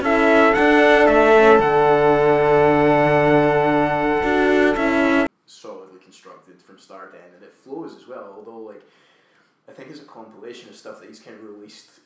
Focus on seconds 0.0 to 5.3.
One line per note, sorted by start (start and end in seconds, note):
0.00 0.53 C#4
0.00 0.55 E4
0.00 5.27 A4
0.00 0.54 E5
0.54 1.35 D4
0.54 1.08 D4
0.54 1.06 F#5
1.06 1.59 A3
1.06 1.59 E5
1.36 1.60 C#4
1.59 4.22 D3
1.59 4.23 D4
1.59 4.75 F#5
4.23 4.75 D4
4.23 4.75 F#4
4.75 5.27 C#4
4.75 5.27 E4
4.75 5.27 E5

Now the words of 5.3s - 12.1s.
solidly constructed from start to end, and it flows as well. Although like. I think it's a compilation of stuff that he's kind of released.